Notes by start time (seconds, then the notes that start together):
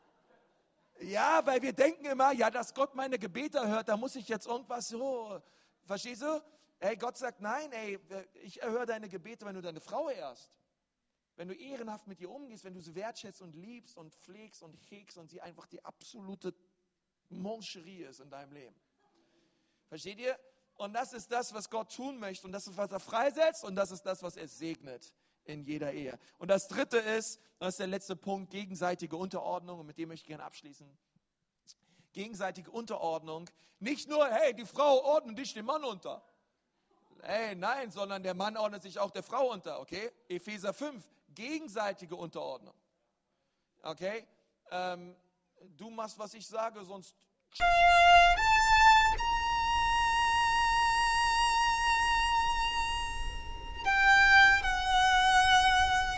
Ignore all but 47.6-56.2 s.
47.60 F5
48.36 A5
49.18 A#5
53.84 G5
54.62 F#5